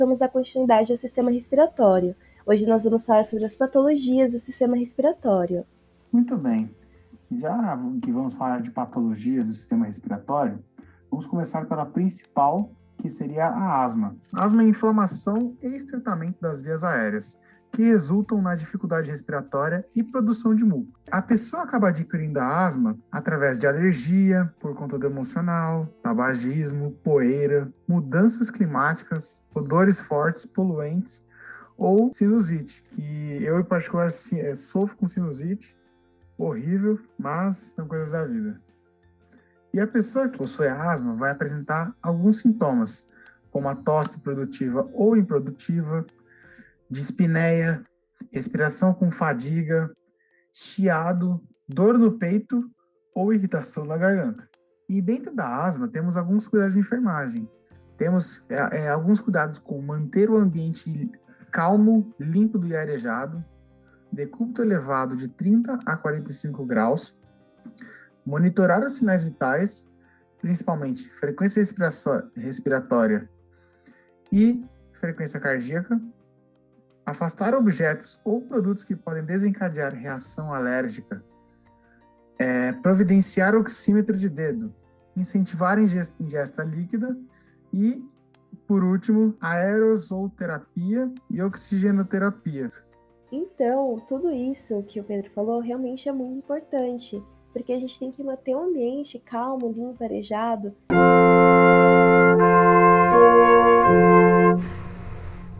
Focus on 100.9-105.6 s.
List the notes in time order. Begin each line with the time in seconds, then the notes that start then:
100.90 F3 C4 A4 F5
102.38 F4 C5
103.11 A#3 A#4 C#5
103.83 F3 A4 C5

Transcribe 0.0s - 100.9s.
vamos dar continuidade ao sistema respiratório. Hoje nós vamos falar sobre as patologias do sistema respiratório. Muito bem. Já que vamos falar de patologias do sistema respiratório, vamos começar pela principal, que seria a asma. A asma é inflamação e estreitamento das vias aéreas, que resultam na dificuldade respiratória e produção de muco. A pessoa acaba adquirindo a asma através de alergia, por conta do emocional, tabagismo, poeira, mudanças climáticas, odores fortes, poluentes ou sinusite, que eu em particular é, sofro com sinusite, horrível, mas são coisas da vida. E a pessoa que possui asma vai apresentar alguns sintomas, como a tosse produtiva ou improdutiva, dispneia, respiração com fadiga, chiado, dor no peito ou irritação na garganta. E dentro da asma temos alguns cuidados de enfermagem. Temos é, é, alguns cuidados com manter o ambiente calmo, límpido e arejado, decúbito elevado de 30 a 45 graus, monitorar os sinais vitais, principalmente frequência respiratória e frequência cardíaca, afastar objetos ou produtos que podem desencadear reação alérgica, é, providenciar oxímetro de dedo, incentivar ingesta, ingesta líquida e, por último, aerosolterapia e oxigenoterapia. Então, tudo isso que o Pedro falou realmente é muito importante, porque a gente tem que manter o ambiente calmo, limpo, arejado,